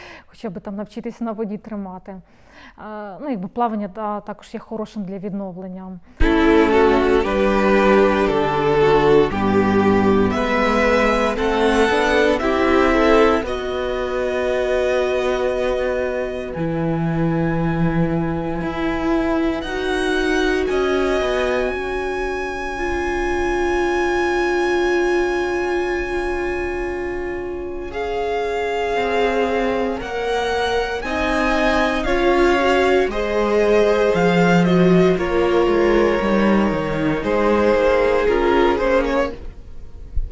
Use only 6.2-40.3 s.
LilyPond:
<<
  \new Staff \with { instrumentName = "violin" } { \time 4/4 \tempo 4 = 58 a'4 b'4 a'4 g'4 | e''4 fis''4 e''4 dis''4~ | dis''2 gis''2~ | gis''4 fis''4 gis''2~ |
gis''1~ | gis''4 f''2 fis''4 | gis''4 f''4 dis''4 f''8 dis''8 | cis''2 c''4 ais'8 c''16 cis''16 | }
  \new Staff \with { instrumentName = "violin" } { \time 4/4 e'8 fis'8 g'4. fis'8 g'4 | b'4 a'4 g'8 a'8 b'4~ | b'1~ | b'2 dis''4 cis''4~ |
cis''1~ | cis''1 | dis''4 cis''4 c''2 | ais'2 gis'2 | }
  \new Staff \with { instrumentName = "viola" } { \time 4/4 cis'4 d'2 b4~ | b4 c'8 d'8 e'4 fis'4~ | fis'2 e'2~ | e'4 fis'2. |
f'1~ | f'4 gis'2 ais'4 | dis'4 f'8 fis'8 gis'4. fis'8 | f'4 dis'2 f'8 cis'8 | }
  \new Staff \with { instrumentName = "cello" } { \time 4/4 a4 g4 d4 g,4 | gis4 a8 b8 c'4 b4~ | b2 e2 | e'4 dis'4 cis'8 b8 cis'4~ |
cis'1~ | cis'2 c'4 ais4 | c'4 cis'4 gis4 f4 | ais8 gis8 g8 dis8 gis8 ais8 cis'8 ais8 | }
>>